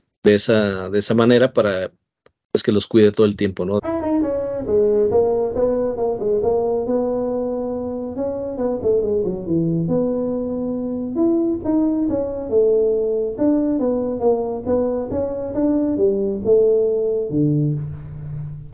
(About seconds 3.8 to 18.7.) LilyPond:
\new Staff \with { instrumentName = "tuba" } { \time 4/4 \tempo 4 = 138 e'8 dis'8 cis'4 gis4 ais4 | b4 ais8 gis8 ais4 b4~ | b2 cis'4 b8 a8 | gis8 fis8 e4 b2~ |
b4 e'4 dis'4 cis'4 | a2 d'4 b4 | ais4 b4 cis'4 d'4 | g4 a2 d4 | }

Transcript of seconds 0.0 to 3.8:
de esa, de esa manera para pues, que los cuide todo el tiempo, ¿no?